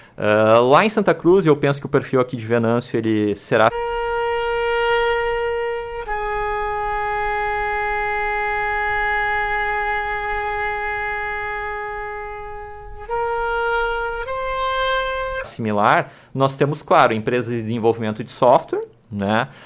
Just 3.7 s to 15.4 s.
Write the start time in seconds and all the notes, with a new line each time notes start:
3.70 A#4
6.06 G#4
13.08 A#4
14.26 C5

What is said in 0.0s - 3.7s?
Uh, lá em Santa Cruz, eu penso que o perfil aqui de Venâncio ele será